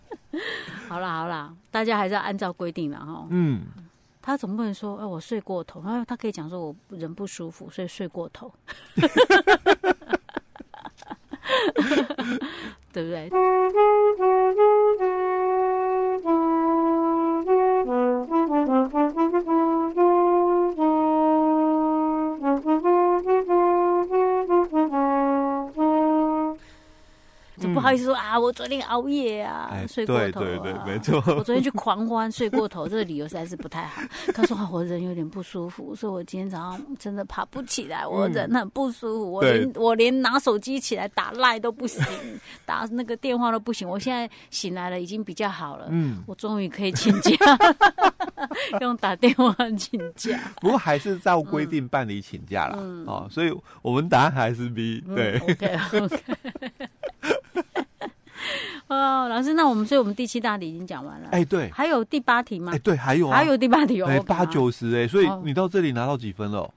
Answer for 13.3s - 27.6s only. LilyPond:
\new Staff \with { instrumentName = "saxophone" } { \time 4/4 \tempo 4 = 145 fis'4 gis'4 fis'4 gis'4 | fis'2. e'4~ | e'2 fis'4 b4 | e'8 d'8 c'8 d'8 e'8 f'16 e'4~ e'16 |
f'2 dis'2~ | dis'2 cis'8 dis'8 f'4 | fis'8 f'4. fis'4 f'8 dis'8 | cis'2 dis'2 | }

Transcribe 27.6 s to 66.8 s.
就不好意思说、嗯、啊，我昨天熬夜啊，哎、睡过头啊。对对对，没错。我昨天去狂欢，睡过头，这个理由实在是不太好。他说我人有点不舒服，所以我今天早上真的爬不起来，我人很不舒服，嗯、我连我连拿手机起来打赖都不行，打那个电话都不行。我现在醒来了，已经比较好了。嗯，我终于可以请假，用打电话请假。不过还是照规定办理请假了、嗯、哦，所以我们答案还是 B、嗯。对，OK OK。哦，老师，那我们所以我们第七大题已经讲完了。哎，对，还有第八题吗？哎，对，还有啊，还有第八题哦，哎，八九十哎，所以你到这里拿到几分了？